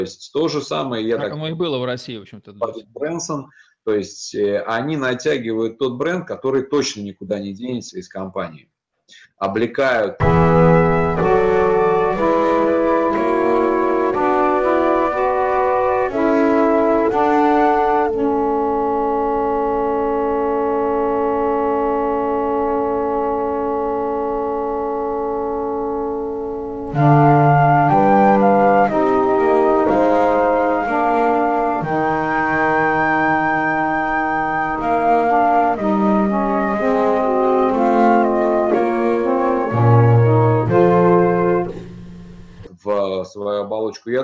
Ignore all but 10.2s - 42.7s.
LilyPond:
<<
  \new Staff \with { instrumentName = "flute" } { \time 4/4 \tempo 4 = 61 e''4 d''2 cis''4 | d''2 e''4 fis''4 | e''1~ | e''1~ |
e''4 f''4 g''8 f''8 dis''4 | f''2 g''2~ | g''4 f''4 dis''2 | f''8 dis''8 cis''2 c''4 | }
  \new Staff \with { instrumentName = "horn" } { \time 4/4 gis'4 a'4 b'4 fis'4~ | fis'4 b'4 a'2~ | a'1~ | a'1~ |
a'2 b'4 g'4 | c''4 ais'2.~ | ais'2. gis'8 fis'8 | f'2 ais'4 a'4 | }
  \new Staff \with { instrumentName = "saxophone" } { \time 4/4 b4 fis'4 e'2 | d'8 e'8 fis'4 e'4 d'4 | cis'1~ | cis'1~ |
cis'4 d'2 dis'4~ | dis'4 d'4 dis'2~ | dis'4. d'8 dis'8 cis'8 c'4~ | c'4 ais8 c'8 cis'8 dis'8 f'4 | }
  \new Staff \with { instrumentName = "double bass" } { \time 4/4 e4 fis4 gis4 ais4 | b2 cis'4 d'4 | a1~ | a1~ |
a4 d4 g4 c'8 ais8 | gis4 ais4 dis2~ | dis4 ais4 g4 gis4 | a4 ais4 ais,4 f4 | }
>>